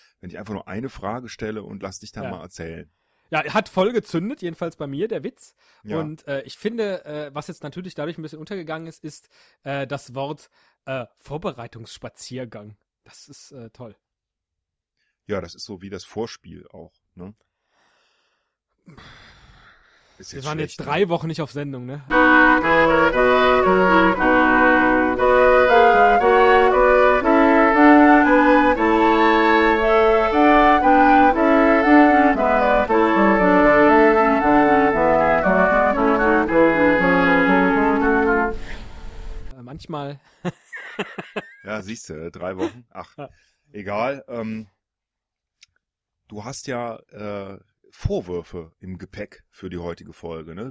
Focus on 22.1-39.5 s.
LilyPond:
<<
  \new Staff \with { instrumentName = "flute" } { \time 4/4 \tempo 4 = 117 b'4. cis''8 dis''4 cis''4 | b'2 dis''4 f''4 | fis''4 d''4 e''4 fis''4 | gis''4 a''2 e''4 |
fis''4 g''4 e''4 fis''4 | e''8 d''8 cis''4 d''4 e''4 | fis''4 e''4 d''4 cis''4 | b'4 cis''8 b'8 a'2 | }
  \new Staff \with { instrumentName = "oboe" } { \time 4/4 fis'4 gis'8 ais'8 b'4 ais'4 | fis'2 b'2 | cis''4 b'4 a'2 | b'4 cis''2. |
d''4 b'4 a'2 | b'4 a'2.~ | a'4. gis'8 fis'4 e'8 fis'8 | gis'2. fis'8 f'8 | }
  \new Staff \with { instrumentName = "clarinet" } { \time 4/4 dis'4 e'4 fis'4. e'8 | dis'2 fis'4 gis'4 | fis'2 e'4 d'4~ | d'4 e'2 a'4~ |
a'4 d'4 e'4 d'8 cis'8 | b4 e'4 d'4. cis'8 | d'8 cis'8 b4 a8 b8 cis'8 dis'8 | e'8 d'8 cis'2. | }
  \new Staff \with { instrumentName = "bassoon" } { \time 4/4 b4 e4 b,4 fis4 | b,2 b4 ais8 gis8 | ais4 b4 cis'4 d'4 | b4 a2. |
d'4 b4 cis'4 d'4 | gis4 a8 g8 fis8 d8 a4 | d4 e4 fis8 gis8 a4 | e4 f4 fis8 gis8 a4 | }
>>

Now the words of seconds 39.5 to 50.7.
Äh, manchmal. Ne? Ja, siehst du, drei Wochen. Ach, Ja. egal. Ähm, du hast ja äh, Vorwürfe im Gepäck für die heutige Folge, ne?